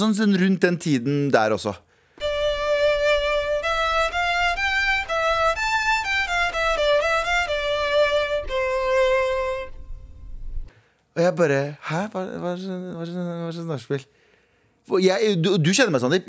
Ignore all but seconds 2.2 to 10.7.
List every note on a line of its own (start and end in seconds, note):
2.20 3.62 D5
3.62 4.10 E5
4.11 4.56 F5
4.56 5.04 G5
5.08 5.55 E5
5.55 6.04 A5
6.04 6.27 G5
6.27 6.51 F5
6.53 6.77 E5
6.77 7.01 D5
7.01 7.24 E5
7.24 7.47 F5
7.47 8.44 D5
8.48 9.69 C5